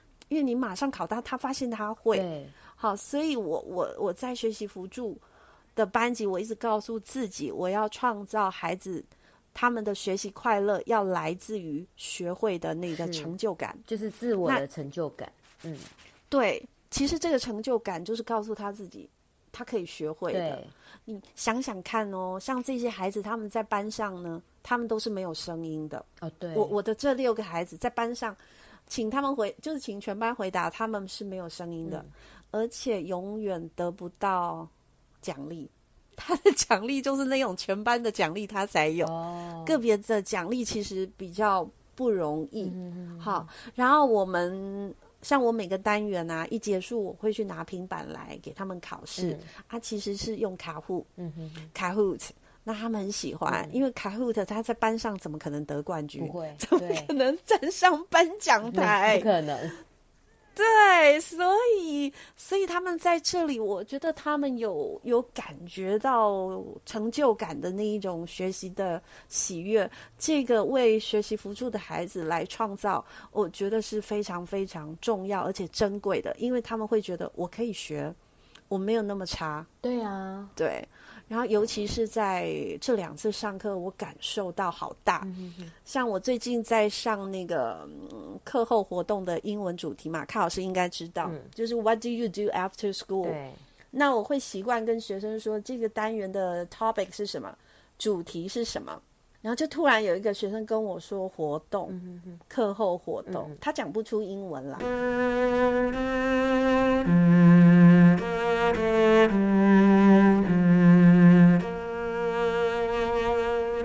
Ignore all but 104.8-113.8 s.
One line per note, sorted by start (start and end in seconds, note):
104.80 105.93 B3
105.93 107.05 C4
107.05 108.18 F3
108.18 108.74 A#3
108.75 109.29 A3
109.29 110.42 G3
110.47 111.60 F3
111.60 113.85 A#3